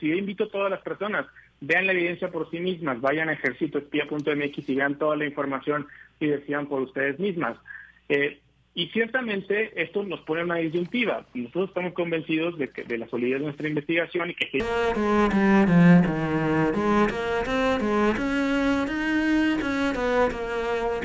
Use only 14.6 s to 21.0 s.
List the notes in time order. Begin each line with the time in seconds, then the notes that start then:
14.60 A#3
14.95 G#3
15.32 G3
15.67 F3
16.06 D#3
16.73 G#3
17.09 A#3
17.45 C4
17.79 G#3
18.16 C#4
18.87 D#4
19.61 C#4
19.95 B3
20.30 A#3